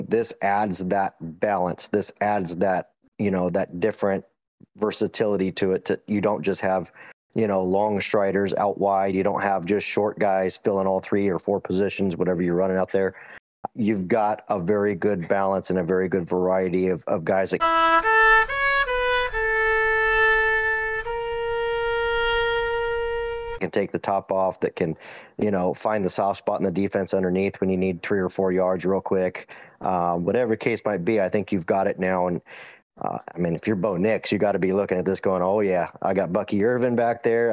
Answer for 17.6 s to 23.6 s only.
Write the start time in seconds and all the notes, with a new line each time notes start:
17.60 E4
18.02 A4
18.48 C#5
18.86 B4
19.33 A4
21.05 A#4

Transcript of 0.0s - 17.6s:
This adds that balance. This adds that, you know, that different versatility to it. To, you don't just have you know, long striders out wide. You don't have just short guys filling all three or four positions, whatever you're running out there. You've got a very good balance and a very good variety of, of guys that